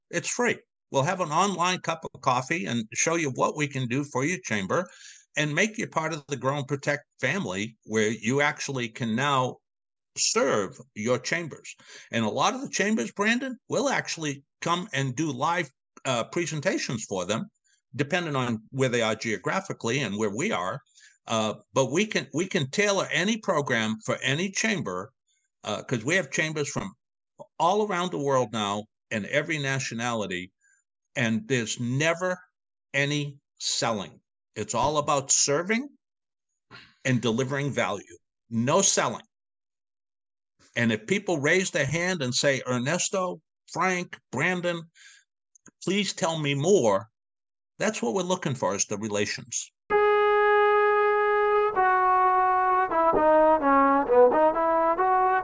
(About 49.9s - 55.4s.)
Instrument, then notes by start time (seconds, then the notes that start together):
trombone
49.90 G#4
51.75 F#4
52.90 E4
53.15 D#4
53.60 C#4
54.07 B3
54.32 D#4
54.53 E4
54.97 F#4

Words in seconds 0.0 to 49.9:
It's free. We'll have an online cup of coffee and show you what we can do for your chamber and make you part of the Grow and Protect family where you actually can now serve your chambers. And a lot of the chambers, Brandon, will actually come and do live uh, presentations for them, depending on where they are geographically and where we are. Uh, but we can we can tailor any program for any chamber because uh, we have chambers from all around the world now and every nationality, and there's never any selling. It's all about serving and delivering value. No selling. And if people raise their hand and say, Ernesto, Frank, Brandon, please tell me more, that's what we're looking for is the relations.